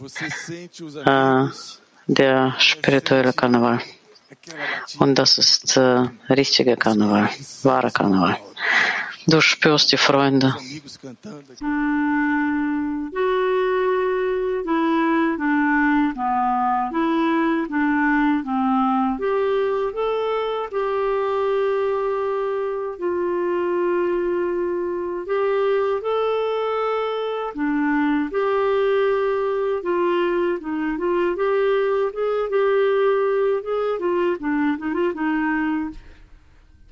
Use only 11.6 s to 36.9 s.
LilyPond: \new Staff \with { instrumentName = "clarinet" } { \time 4/4 \tempo 4 = 79 d'2 fis'2 | e'4 d'4 b4 e'4 | d'4 c'4 g'4 a'4 | g'2. f'4~ |
f'2 g'4 a'4~ | a'4 d'4 g'2 | f'4 dis'8 f'8 g'4 gis'8 g'8~ | g'4 gis'8 f'8 d'8 dis'16 f'16 dis'4 | }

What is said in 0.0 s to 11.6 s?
äh, der spirituelle Karneval. Und das ist äh, richtiger Karneval, wahrer Karneval. Du spürst die Freunde,